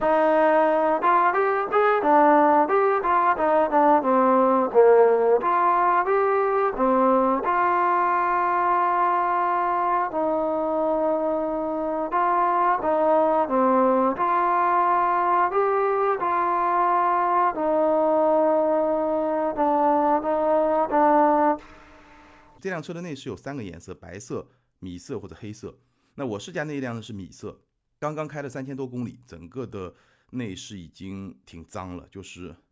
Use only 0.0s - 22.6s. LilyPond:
\new Staff \with { instrumentName = "trombone" } { \time 4/4 \tempo 4 = 89 dis'4. f'8 g'8 gis'8 d'4 | g'8 f'8 dis'8 d'8 c'4 ais4 | f'4 g'4 c'4 f'4~ | f'2. dis'4~ |
dis'2 f'4 dis'4 | c'4 f'2 g'4 | f'2 dis'2~ | dis'4 d'4 dis'4 d'4 | }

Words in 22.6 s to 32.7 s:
这辆车的内饰有三个颜色：白色、米色或者黑色。那我试驾那一辆呢是米色，刚刚开了三千多公里，整个的内饰已经挺脏了，就是